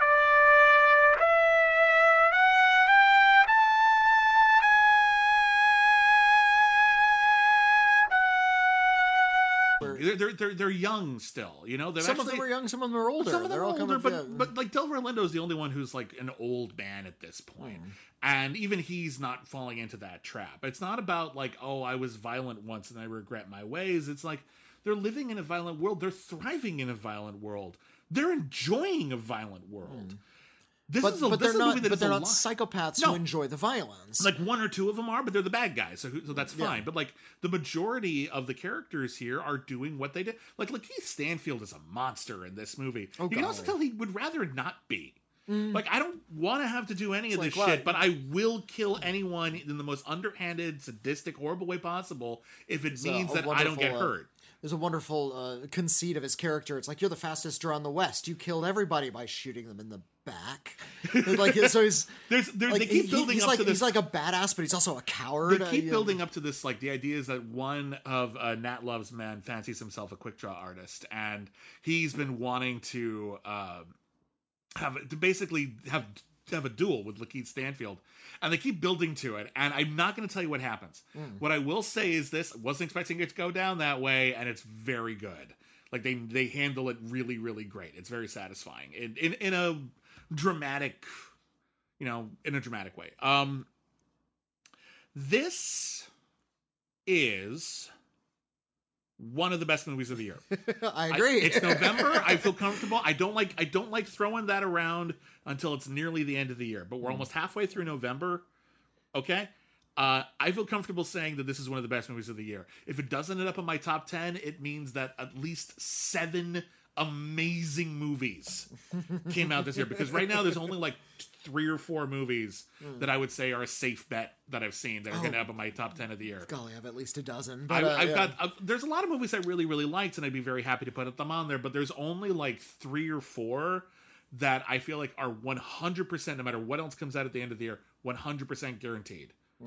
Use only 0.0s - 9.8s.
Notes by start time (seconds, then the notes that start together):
0.00 D5
1.19 E5
2.31 F#5
2.87 G5
3.47 A5
4.62 G#5
8.10 F#5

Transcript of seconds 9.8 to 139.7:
where They're, they're they're they're young still. You know, some of actually, them are young, some of them are older. Some of them They're are all older, but yeah. but like Delroy Lindo is the only one who's like an old man at this point, Hmm. and even he's not falling into that trap. It's not about like oh I was violent once and I regret my ways. It's like they're living in a violent world. They're thriving in a violent world. They're enjoying a violent world. This Hmm. but, is a, but this they're is a movie not. But they're not psychopaths No. who enjoy the violence. like one or two of them are, but they're the bad guys, so, who- so that's fine. But like the majority of the characters here are doing what they did. Like Lakeith Stanfield is a monster in this movie. you can also tell he would rather not be. Like I don't want to have to do any of this like, shit, but I will kill anyone in the most underhanded, sadistic, horrible way possible if it means that I don't get uh, hurt. There's a wonderful uh, conceit of his character. It's like you're the fastest draw in the West. You killed everybody by shooting them in the back. like so, he's There's, there, like they keep he- building he's up like to this. he's like a badass, but he's also a coward. they uh, keep know. building up to this like the idea is that one of uh, Nat Love's men fancies himself a quick draw artist, and he's been wanting to uh, have to basically have have a duel with Lakeith Stanfield, and they keep building to it. And I'm not going to tell you what happens. What I will say is this: wasn't expecting it to go down that way, and it's very good. Like they they handle it really really great. It's very satisfying in in, in a dramatic, you know, in a dramatic way. Um, this is one of the best movies of the year. I I- agree. it's November. I feel comfortable. I don't like I don't like throwing that around until it's nearly the end of the year. But we're almost halfway through November. Okay. Uh, I feel comfortable saying that this is one of the best movies of the year. If it doesn't end up in my top ten, it means that at least seven amazing movies came out this year. Because right now there's only like three or four movies that I would say are a safe bet that I've seen that are going to end up in my top ten of the year. Golly, I have at least a dozen. I, But uh, I've yeah. got uh, there's a lot of movies I really really liked, and I'd be very happy to put them on there. But there's only like three or four that I feel like are 100 percent, no matter what else comes out at the end of the year, 100 percent guaranteed